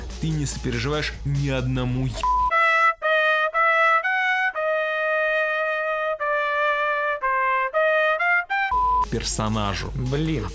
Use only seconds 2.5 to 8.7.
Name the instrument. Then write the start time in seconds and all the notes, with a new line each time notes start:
trumpet
2.50 E5
3.01 D#5
3.53 E5
4.03 F#5
4.54 D#5
6.19 D5
7.21 C5
7.73 D#5
8.18 F5
8.49 G5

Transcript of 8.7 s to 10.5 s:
персонажу. Блин.